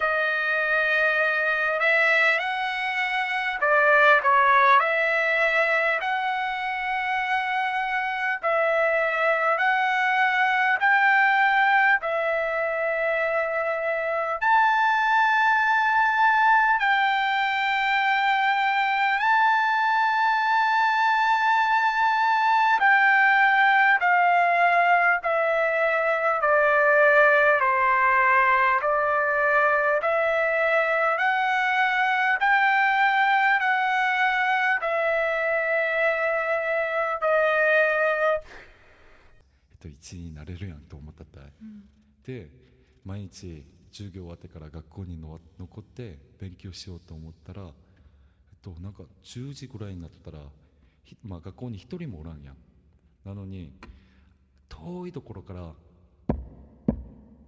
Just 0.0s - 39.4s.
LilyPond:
\new Staff \with { instrumentName = "trumpet" } { \time 4/4 \tempo 4 = 50 dis''4. e''8 fis''4 d''8 cis''8 | e''4 fis''2 e''4 | fis''4 g''4 e''2 | a''2 g''2 |
a''2. g''4 | f''4 e''4 d''4 c''4 | d''4 e''4 fis''4 g''4 | fis''4 e''2 dis''4 | }